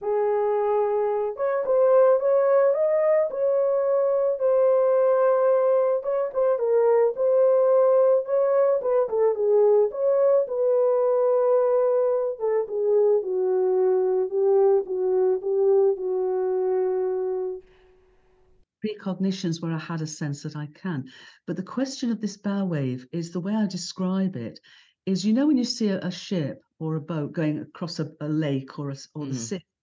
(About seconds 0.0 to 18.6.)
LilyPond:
\new Staff \with { instrumentName = "horn" } { \time 4/4 \tempo 4 = 109 gis'2~ gis'8 cis''8 c''4 | cis''4 dis''4 cis''2 | c''2. cis''8 c''8 | ais'4 c''2 cis''4 |
b'8 a'8 gis'4 cis''4 b'4~ | b'2~ b'8 a'8 gis'4 | fis'2 g'4 fis'4 | g'4 fis'2. | }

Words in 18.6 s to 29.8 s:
Precognitions where I had a sense that I can. But the question of this bow wave is the way I describe it is you know when you see a, a ship or a boat going across a, a lake or a, or mm-hmm. the sea